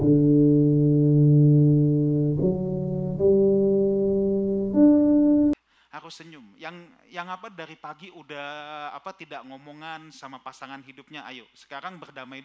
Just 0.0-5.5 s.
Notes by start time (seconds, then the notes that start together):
0.00 D3
2.41 F#3
3.18 G3
4.73 D4